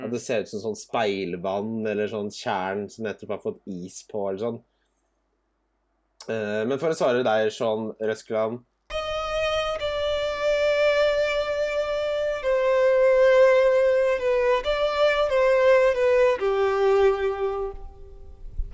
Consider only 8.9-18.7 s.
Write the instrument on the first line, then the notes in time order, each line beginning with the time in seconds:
violin
8.90 D#5
9.80 D5
12.42 C5
14.19 B4
14.64 D5
15.29 C5
15.94 B4
16.39 G4